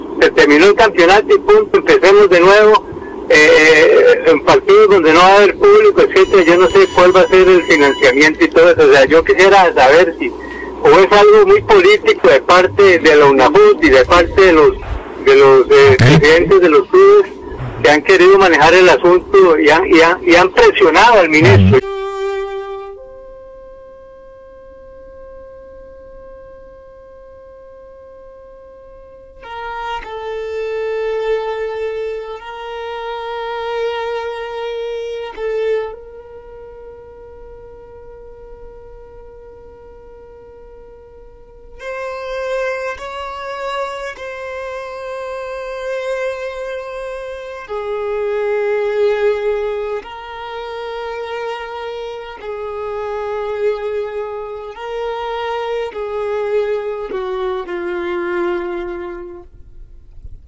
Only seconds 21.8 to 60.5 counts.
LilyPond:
\new Staff \with { instrumentName = "violin" } { \time 4/4 \tempo 4 = 51 g'4 c''2.~ | c''2~ c''8 ais'8 a'4~ | a'4 ais'2~ ais'8 a'8 | ais'1~ |
ais'4 c''4 cis''4 c''4~ | c''2 gis'2 | ais'2 gis'2 | ais'4 gis'4 fis'8 f'4. | }